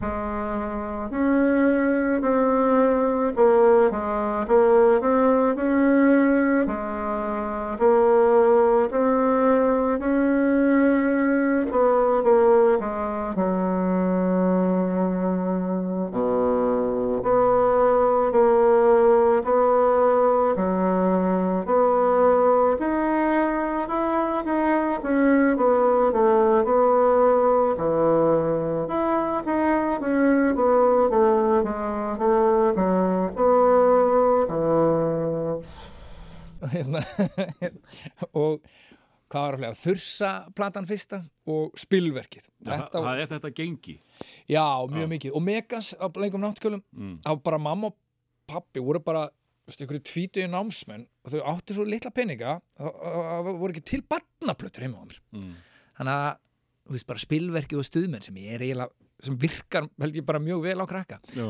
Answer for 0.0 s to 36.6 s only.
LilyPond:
\new Staff \with { instrumentName = "bassoon" } { \time 4/4 \tempo 4 = 54 gis4 cis'4 c'4 ais8 gis8 | ais8 c'8 cis'4 gis4 ais4 | c'4 cis'4. b8 ais8 gis8 | fis2~ fis8 b,4 b8~ |
b8 ais4 b4 fis4 b8~ | b8 dis'4 e'8 dis'8 cis'8 b8 a8 | b4 e4 e'8 dis'8 cis'8 b8 | a8 gis8 a8 fis8 b4 e4 | }